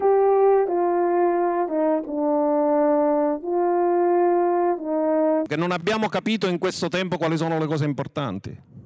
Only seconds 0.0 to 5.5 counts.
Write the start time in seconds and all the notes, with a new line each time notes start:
0.00 G4
0.67 F4
1.68 D#4
2.06 D4
3.42 F4
4.77 D#4